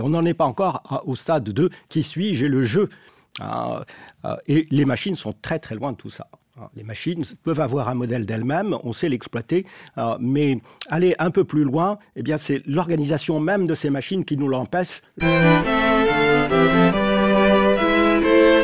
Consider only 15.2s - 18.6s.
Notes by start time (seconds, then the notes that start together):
15.20 E3 E4 C5 G5
15.41 D4 B4
15.62 A3 C4 A4 E5
16.05 D3 A3 F5
16.30 B3
16.49 E3 C4 G4 E5
16.72 F3 A4
16.91 G3 G4 B4 D5
17.76 G#3 E4 E5
18.22 A3 A4 C5